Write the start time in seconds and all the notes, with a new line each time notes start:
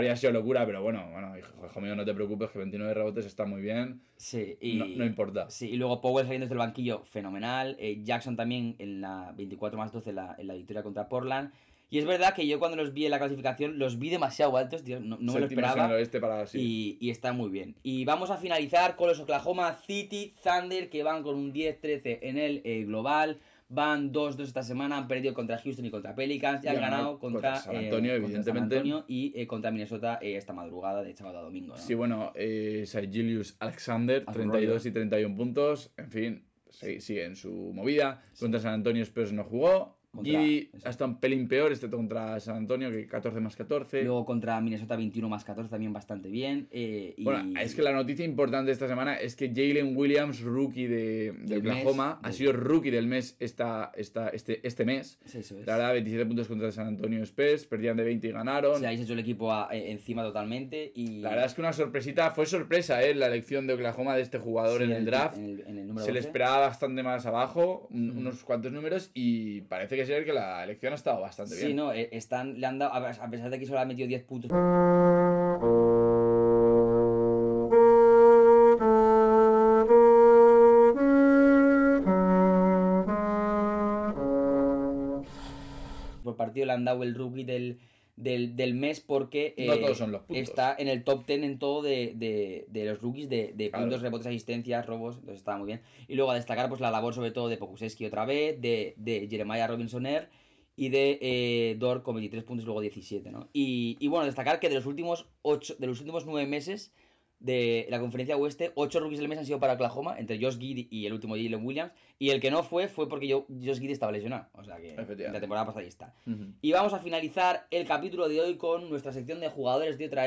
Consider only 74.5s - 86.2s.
74.50 F3
75.59 A#2
77.69 A#3
78.79 A3
79.87 A#3
80.93 C#4
82.05 F#3
83.05 G#3
84.14 C#3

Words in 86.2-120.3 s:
por partido, le han dado el rookie del, del, del mes porque No eh, todos son los puntos. está en el top 10 en todo de, de, de los rookies de, de Claro. puntos, rebotes, asistencias, robos, entonces estaba muy bien. Y luego a destacar pues la labor sobre todo de Pokusevski otra vez, de, de Jeremiah Robinsoner y de eh, Dort con 23 puntos y luego 17, ¿no? Y, y bueno, destacar que de los últimos 8, de los últimos 9 meses de la conferencia oeste, 8 rookies del mes han sido para Oklahoma, entre Josh Giddy y el último Jalen Williams, y el que no fue fue porque yo, Josh Giddy estaba lesionado, o sea que la temporada pasada está. Y vamos a finalizar el capítulo de hoy con nuestra sección de jugadores de otra